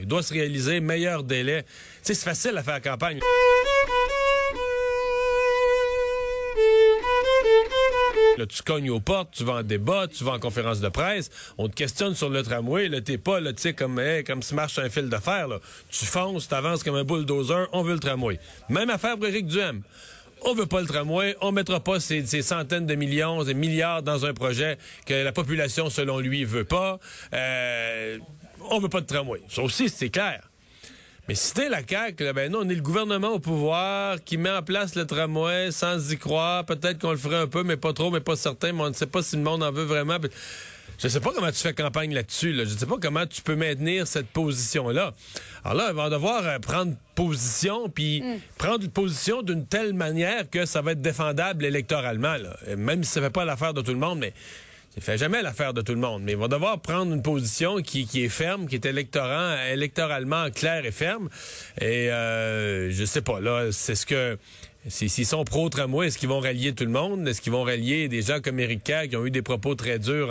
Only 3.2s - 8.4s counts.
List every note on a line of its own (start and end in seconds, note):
3.21 3.64 B4
3.64 3.86 C#5
3.88 4.08 B4
4.08 4.53 C#5
4.55 6.54 B4
6.54 6.99 A4
7.02 7.24 B4
7.24 7.43 C5
7.43 7.65 A4
7.71 7.91 C5
7.91 8.13 B4
8.15 8.37 A4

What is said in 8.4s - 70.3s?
Là. Tu cognes aux portes, tu vas en débat, tu vas en conférence de presse, on te questionne sur le tramway, là, t'es pas, là, tu comme, comme si marche un fil de fer, là. Tu fonces, t'avances comme un bulldozer, on veut le tramway. Même affaire pour Éric Duhem on veut pas le tramway, on mettra pas ces, centaines de millions, des milliards dans un projet que la population, selon lui, veut pas. Euh, on veut pas de tramway. Ça aussi, c'est clair. Mais si la CAQ, ben non, on est le gouvernement au pouvoir qui met en place le tramway sans y croire. Peut-être qu'on le ferait un peu, mais pas trop, mais pas certain. Mais on ne sait pas si le monde en veut vraiment. Je sais pas comment tu fais campagne là-dessus. Là. Je sais pas comment tu peux maintenir cette position-là. Alors là, ils vont devoir euh, prendre position, puis mm. prendre une position d'une telle manière que ça va être défendable électoralement. Là. Même si ça fait pas l'affaire de tout le monde, mais ça fait jamais l'affaire de tout le monde, mais ils vont devoir prendre une position qui, qui est ferme, qui est électorant, électoralement claire et ferme. Et euh, je sais pas, là, c'est ce que S'ils sont pro-tramway, est-ce qu'ils vont rallier tout le monde? Est-ce qu'ils vont rallier des gens comme Éric qui ont eu des propos très durs